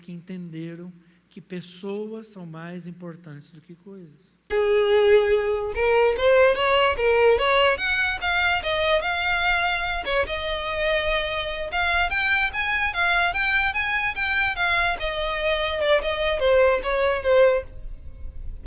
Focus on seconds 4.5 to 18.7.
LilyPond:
\new Staff \with { instrumentName = "violin" } { \time 4/4 \tempo 4 = 146 gis'2. ais'4 | c''4 cis''4 ais'4 cis''4 | fis''4 f''4 dis''4 f''4~ | f''4. cis''8 dis''2~ |
dis''4. f''4 g''4 gis''8~ | gis''8 f''4 g''4 gis''4 g''8~ | g''8 f''4 dis''2 d''8 | dis''4 c''4 cis''4 c''4 | }